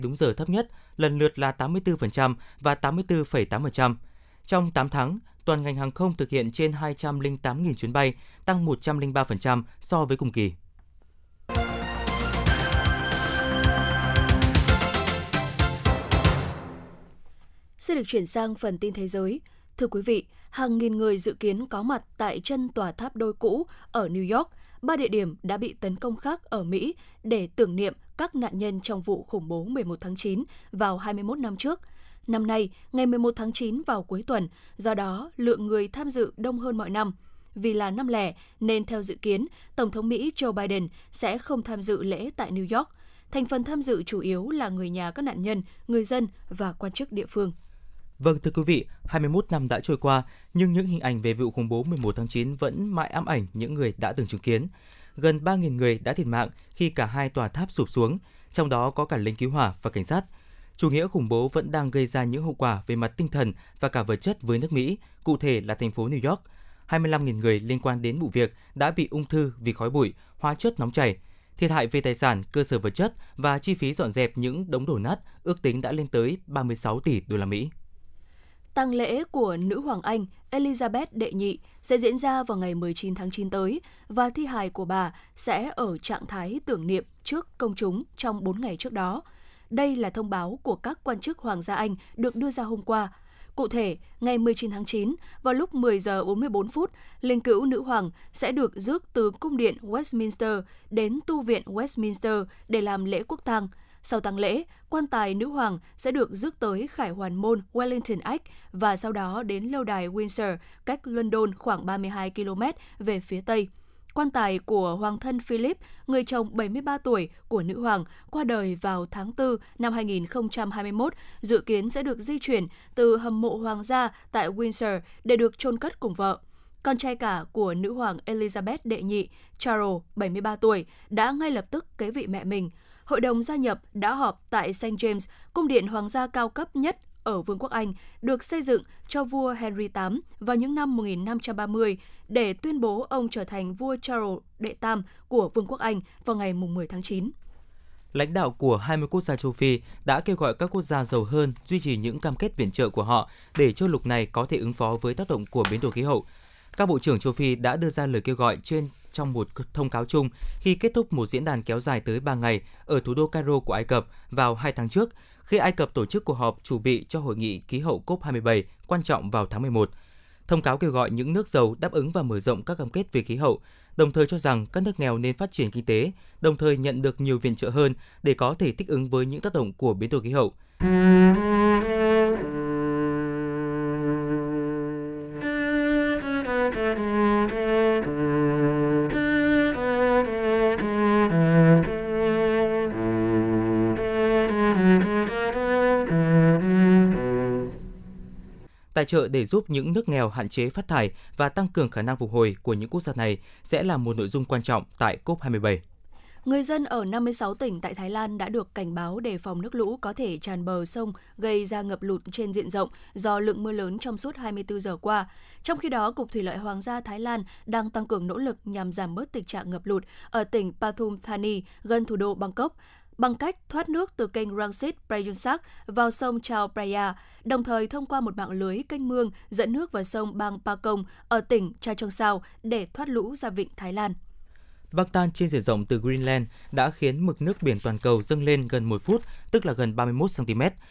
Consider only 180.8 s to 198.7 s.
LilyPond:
\new Staff \with { instrumentName = "cello" } { \time 4/4 \tempo 4 = 114 fis4 gis4 a4 d4~ | d1~ | d8. d'4. cis'8 b8 a8 gis16~ | gis8. a4 d2 d'16~ |
d'4 b4 a4 gis4 | e4 a2 a,4~ | a,4 a4 gis8 fis8 gis8 ais8 | b4 e4 fis4 b,4 | }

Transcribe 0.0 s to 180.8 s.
đúng giờ thấp nhất, lần lượt là 84% và 84,8%. Trong 8 tháng, toàn ngành hàng không thực hiện trên 208.000 chuyến bay, tăng 103% so với cùng kỳ. Sẽ được chuyển sang phần tin thế giới. Thưa quý vị, hàng nghìn người dự kiến có mặt tại chân tòa tháp đôi cũ ở New York, ba địa điểm đã bị tấn công khác ở Mỹ để tưởng niệm các nạn nhân trong vụ khủng bố 11 tháng 9 vào 21 năm trước– Năm nay, ngày 11 tháng 9 vào cuối tuần, do đó lượng người tham dự đông hơn mọi năm. Vì là năm lẻ nên theo dự kiến, Tổng thống Mỹ Joe Biden sẽ không tham dự lễ tại New York. Thành phần tham dự chủ yếu là người nhà các nạn nhân, người dân và quan chức địa phương. Vâng thưa quý vị, 21 năm đã trôi qua, nhưng những hình ảnh về vụ khủng bố 11 tháng 9 vẫn mãi ám ảnh những người đã từng chứng kiến. Gần 3.000 người đã thiệt mạng khi cả hai tòa tháp sụp xuống, trong đó có cả lính cứu hỏa và cảnh sát– Chủ nghĩa khủng bố vẫn đang gây ra những hậu quả về mặt tinh thần và cả vật chất với nước Mỹ, cụ thể là thành phố New York. 25.000 người liên quan đến vụ việc đã bị ung thư vì khói bụi, hóa chất nóng chảy. Thiệt hại về tài sản, cơ sở vật chất và chi phí dọn dẹp những đống đổ nát ước tính đã lên tới 36 tỷ đô la Mỹ. Tang lễ của nữ hoàng Anh Elizabeth đệ nhị sẽ diễn ra vào ngày 19 tháng 9 tới và thi hài của bà sẽ ở trạng thái tưởng niệm trước công chúng trong 4 ngày trước đó– đây là thông báo của các quan chức Hoàng gia Anh được đưa ra hôm qua. Cụ thể, ngày 19 tháng 9, vào lúc 10 giờ 44 phút, linh cữu nữ hoàng sẽ được rước từ cung điện Westminster đến tu viện Westminster để làm lễ quốc tang. Sau tang lễ, quan tài nữ hoàng sẽ được rước tới Khải Hoàn Môn Wellington Act và sau đó đến lâu đài Windsor, cách London khoảng 32 km về phía tây. Quan tài của Hoàng thân Philip, người chồng 73 tuổi của nữ hoàng, qua đời vào tháng 4 năm 2021, dự kiến sẽ được di chuyển từ hầm mộ hoàng gia tại Windsor để được chôn cất cùng vợ. Con trai cả của nữ hoàng Elizabeth đệ nhị, Charles, 73 tuổi, đã ngay lập tức kế vị mẹ mình. Hội đồng gia nhập đã họp tại St. James, cung điện hoàng gia cao cấp nhất ở Vương quốc Anh được xây dựng cho vua Henry VIII vào những năm 1530 để tuyên bố ông trở thành vua Charles đệ tam của Vương quốc Anh vào ngày 10 tháng 9. Lãnh đạo của 20 quốc gia châu Phi đã kêu gọi các quốc gia giàu hơn duy trì những cam kết viện trợ của họ để châu lục này có thể ứng phó với tác động của biến đổi khí hậu. Các bộ trưởng châu Phi đã đưa ra lời kêu gọi trên trong một thông cáo chung khi kết thúc một diễn đàn kéo dài tới 3 ngày ở thủ đô Cairo của Ai Cập vào hai tháng trước, khi Ai Cập tổ chức cuộc họp chuẩn bị cho hội nghị khí hậu COP27 quan trọng vào tháng 11. Thông cáo kêu gọi những nước giàu đáp ứng và mở rộng các cam kết về khí hậu, đồng thời cho rằng các nước nghèo nên phát triển kinh tế, đồng thời nhận được nhiều viện trợ hơn để có thể thích ứng với những tác động của biến đổi khí hậu.